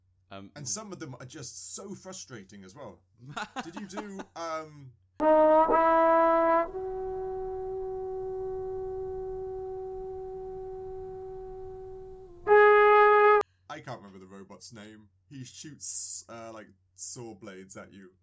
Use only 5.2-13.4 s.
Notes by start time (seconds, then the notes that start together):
5.20 D#4
5.71 E4
6.66 F#4
12.47 G#4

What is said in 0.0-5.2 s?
Um, And some of them are just so frustrating as well. Did you do um